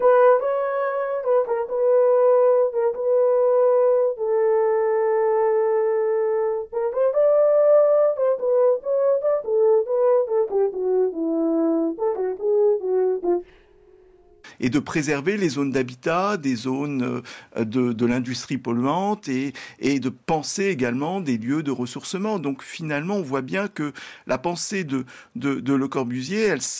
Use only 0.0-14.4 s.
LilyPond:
\new Staff \with { instrumentName = "horn" } { \time 4/4 \tempo 4 = 143 b'4 cis''2 b'8 ais'8 | b'2~ b'8 ais'8 b'4~ | b'2 a'2~ | a'1 |
ais'8 c''8 d''2~ d''8 c''8 | b'4 cis''4 d''8 a'4 b'8~ | b'8 a'8 g'8 fis'4 e'4.~ | e'8 a'8 fis'8 gis'4 fis'4 f'8 | }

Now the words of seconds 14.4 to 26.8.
et de préserver les zones d'habitat, des zones euh, de, l'industrie polluante et, de penser également des lieux de ressourcement. Donc finalement, on voit bien que la pensée de, Le Corbusier,